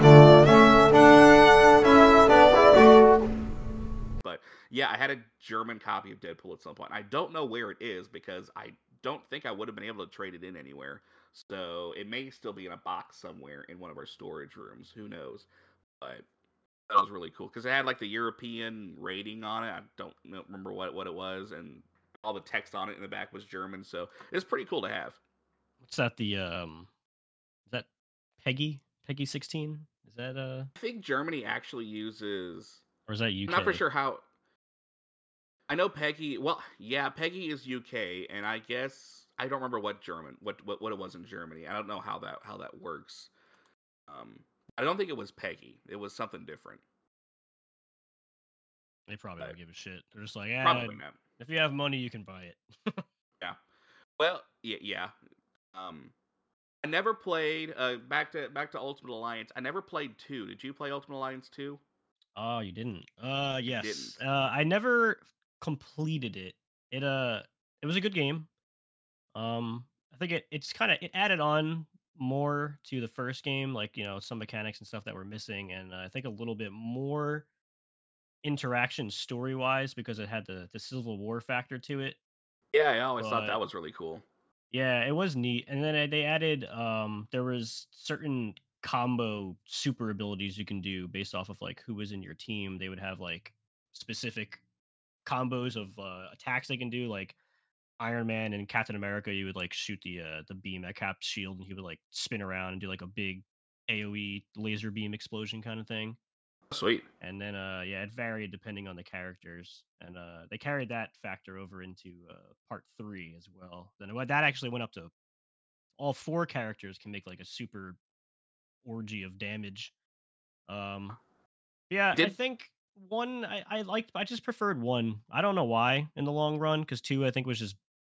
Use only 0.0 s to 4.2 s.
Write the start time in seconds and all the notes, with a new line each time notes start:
0.00 D3 A3 F4 D5
0.45 A3 C#4 A4 E5
0.91 D4 F#5
1.81 C#4 E4 E5
2.27 B3 D4 D5
2.53 E4 G#4
2.75 A3 F#4 A4